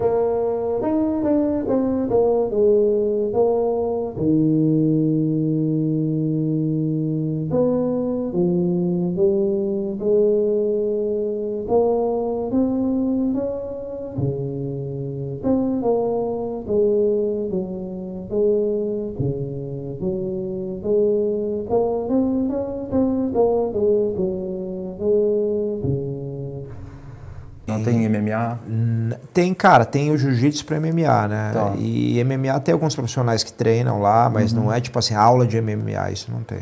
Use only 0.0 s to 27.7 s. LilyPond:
\new Staff \with { instrumentName = "tuba" } { \time 4/4 \tempo 4 = 72 ais4 dis'8 d'8 c'8 ais8 gis4 | ais4 dis2.~ | dis4 b4 f4 g4 | gis2 ais4 c'4 |
cis'4 cis4. c'8 ais4 | gis4 fis4 gis4 cis4 | fis4 gis4 ais8 c'8 cis'8 c'8 | ais8 gis8 fis4 gis4 cis4 | }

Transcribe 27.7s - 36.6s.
Não tem MMA? Tem, cara, tem o jiu-jitsu para MMA, né? Tá. E MMA tem alguns profissionais que treinam lá, mas uhum. não é tipo assim, aula de MMA, isso não tem.